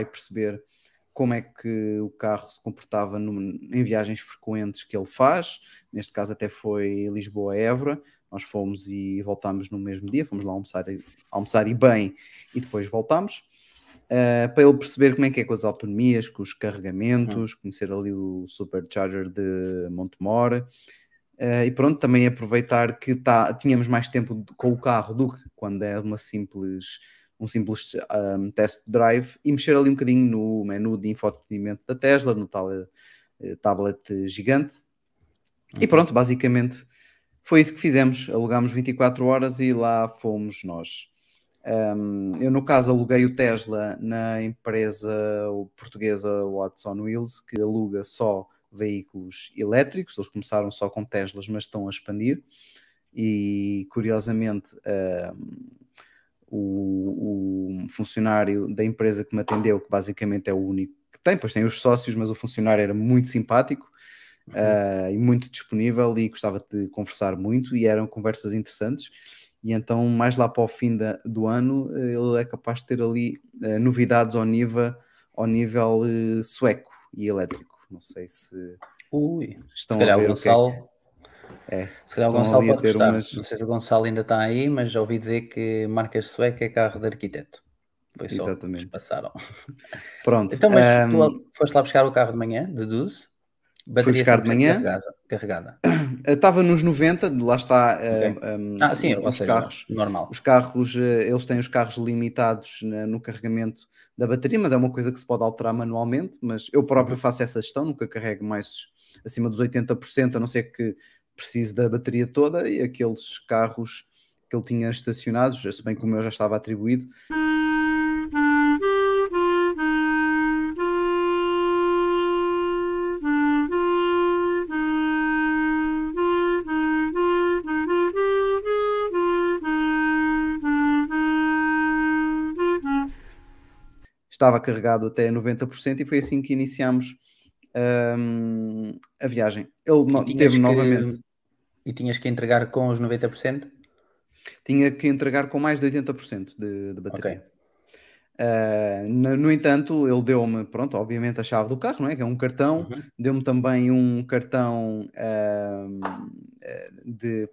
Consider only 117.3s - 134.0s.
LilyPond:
\new Staff \with { instrumentName = "clarinet" } { \time 4/4 \tempo 4 = 122 dis'2 d'4 g'4 | f'4 dis'2 f'4~ | f'1 | d'4 f'2 dis'4~ |
dis'2 f'4 dis'4 | f'4 dis'8 f'8 g'4 gis'4 | f'4 dis'2 d'4 | dis'2. f'8 cis'8 | }